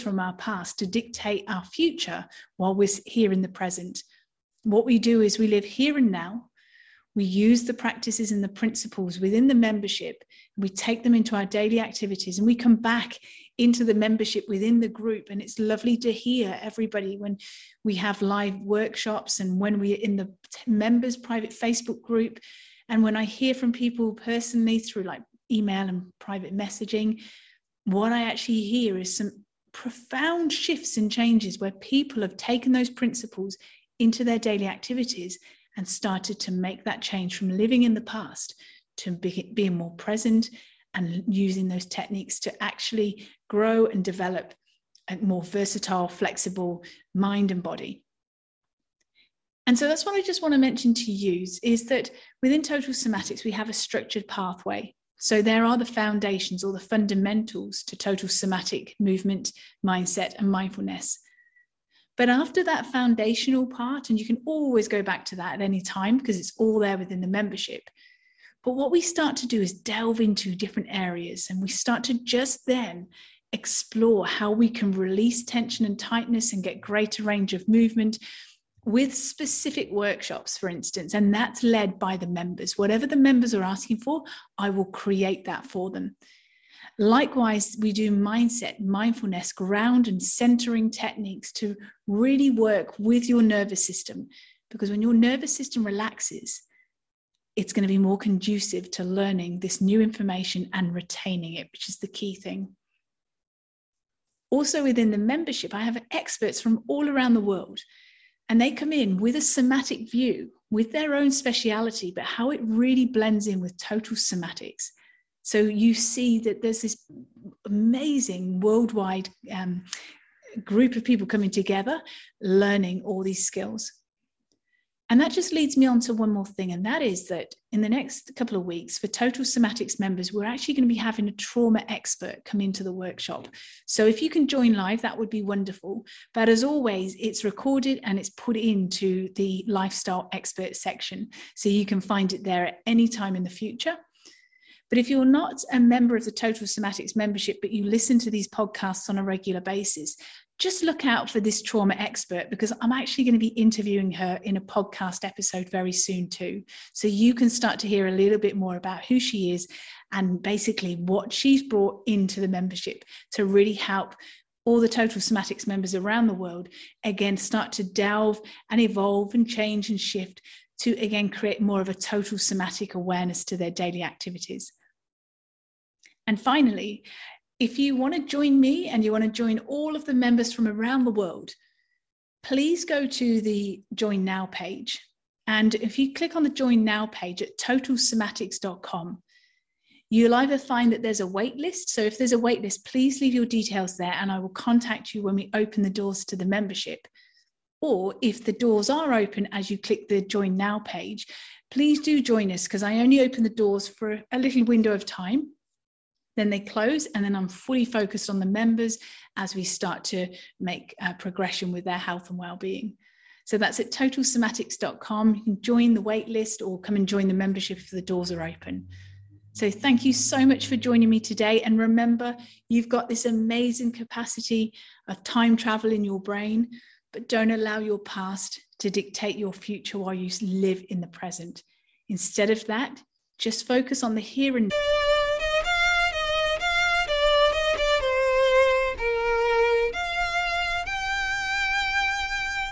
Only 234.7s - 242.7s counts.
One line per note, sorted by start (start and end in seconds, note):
234.70 235.39 D5
235.39 235.62 D#5
235.64 236.12 F5
236.12 236.59 D#5
236.59 237.07 F5
237.07 237.52 D5
237.52 237.76 D#5
237.77 238.00 D5
238.00 238.95 C5
238.98 239.92 A#4
239.92 240.85 F5
240.85 242.72 G5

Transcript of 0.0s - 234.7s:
from our past to dictate our future while we're here in the present. What we do is we live here and now we use the practices and the principles within the membership, we take them into our daily activities, and we come back into the membership within the group. And it's lovely to hear everybody when we have live workshops and when we're in the members' private Facebook group. And when I hear from people personally through like email and private messaging, what I actually hear is some profound shifts and changes where people have taken those principles into their daily activities and started to make that change from living in the past to be, being more present and using those techniques to actually grow and develop a more versatile, flexible mind and body. And so that's what I just want to mention to you is that within total somatics, we have a structured pathway. So there are the foundations or the fundamentals to total somatic movement, mindset, and mindfulness. But after that foundational part, and you can always go back to that at any time because it's all there within the membership. But what we start to do is delve into different areas and we start to just then explore how we can release tension and tightness and get greater range of movement with specific workshops, for instance, and that's led by the members. Whatever the members are asking for, I will create that for them. Likewise, we do mindset, mindfulness, ground and centering techniques to really work with your nervous system. Because when your nervous system relaxes, it's going to be more conducive to learning this new information and retaining it, which is the key thing. Also, within the membership, I have experts from all around the world, and they come in with a somatic view, with their own speciality, but how it really blends in with total somatics. So you see that there's this amazing worldwide um, group of people coming together, learning all these skills. And that just leads me on to one more thing, and that is that in the next couple of weeks, for Total Somatics members, we're actually going to be having a trauma expert come into the workshop. So if you can join live, that would be wonderful. But as always, it's recorded and it's put into the lifestyle expert section. So you can find it there at any time in the future. But if you're not a member of the Total Somatics membership, but you listen to these podcasts on a regular basis, just look out for this trauma expert because I'm actually going to be interviewing her in a podcast episode very soon, too. So you can start to hear a little bit more about who she is and basically what she's brought into the membership to really help all the Total Somatics members around the world again start to delve and evolve and change and shift to again create more of a total somatic awareness to their daily activities. And finally, if you want to join me and you want to join all of the members from around the world, please go to the Join Now page. And if you click on the Join Now page at totalsomatics.com, you'll either find that there's a wait list. So if there's a wait list, please leave your details there and I will contact you when we open the doors to the membership. Or if the doors are open as you click the Join Now page, please do join us because I only open the doors for a little window of time then they close, and then I'm fully focused on the members as we start to make a progression with their health and well-being. So that's at totalsomatics.com. You can join the waitlist or come and join the membership if the doors are open. So thank you so much for joining me today. And remember, you've got this amazing capacity of time travel in your brain, but don't allow your past to dictate your future while you live in the present. Instead of that, just focus on the here and